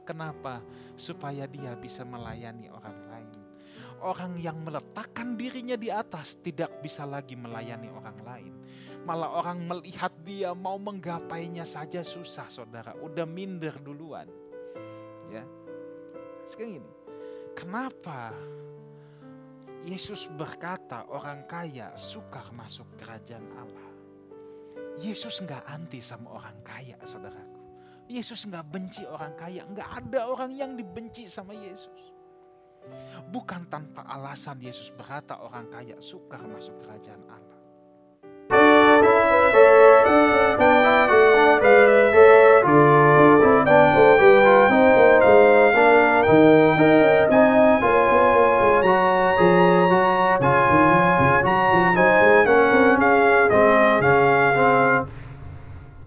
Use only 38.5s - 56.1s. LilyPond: <<
  \new Staff \with { instrumentName = "trumpet" } { \time 4/4 \tempo 4 = 116 d''4 e''2 fis''4 | g''4 fis''4 f''8 e''4. | d''2 g''2~ | g''4 f''2 g''4~ |
g''4 gis''2. | ais''2. gis''4~ | gis''4 ais''4 gis''4 fis''4 | f''4 dis''4 f''2 | }
  \new Staff \with { instrumentName = "horn" } { \time 4/4 a'4. b'8 cis''4 d''4~ | d''2. cis''4 | a'2 d''8 c''8 b'4 | c''2 ais'2 |
dis''2 cis''2~ | cis''1~ | cis''2 c''4 ais'4 | gis'1 | }
  \new Staff \with { instrumentName = "trombone" } { \time 4/4 fis'4 e'4 a'2 | d'8 e'8 fis'8 d'8 b'4 a'4 | f'4. e'8 d'4 g'8 f'8 | dis'2 d'4 dis'4 |
ais'4 dis'4 f'2 | fis'4 gis'4 fis'4 f'4~ | f'4 fis'4 dis'4 cis'4~ | cis'4 c'4 cis'4 c'4 | }
  \new Staff \with { instrumentName = "tuba" } { \time 4/4 d'4 cis'4 a4 d'8 cis'8 | b4 a4 gis4 a4 | d4 d'8 c'8 b8 a8 g4 | c'8 ais8 gis4 ais4 dis4 |
dis'8 cis'8 c'4 ais8 b8 ais8 gis8 | fis4 f4 fis4 cis8 dis8 | f8 cis8 fis8 f8 fis8 gis8 ais8 c'8 | cis'4 gis4 cis2 | }
>>